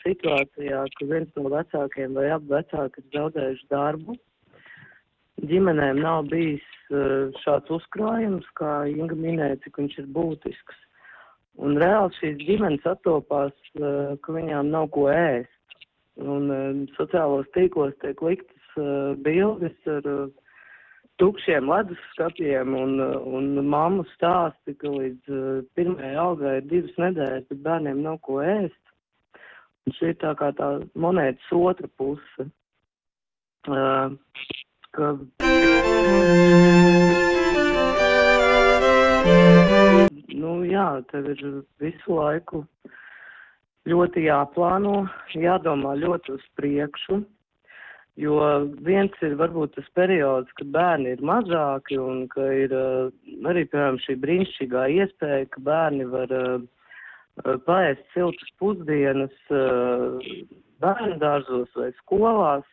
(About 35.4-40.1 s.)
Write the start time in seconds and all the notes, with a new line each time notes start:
35.40 C4 E4 C5 G5
35.65 A#3
35.83 A3 F4 A5
36.05 G3
36.24 F3
37.12 F4
37.34 E4
37.53 D4 D5
37.74 C4
37.93 B3 G4 G5
38.38 F5
38.80 C4 C5 E5
39.23 F3 A4 D5
39.65 G3 G4 B4
39.90 F4